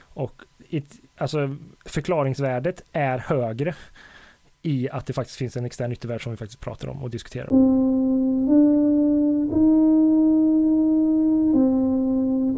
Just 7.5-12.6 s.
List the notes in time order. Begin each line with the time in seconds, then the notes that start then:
7.50 C4
8.46 D4
9.51 D#4
11.53 C4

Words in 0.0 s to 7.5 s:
Och it, alltså förklaringsvärdet är högre i att det faktiskt finns en extern yttervärld som vi faktiskt pratar om och diskuterar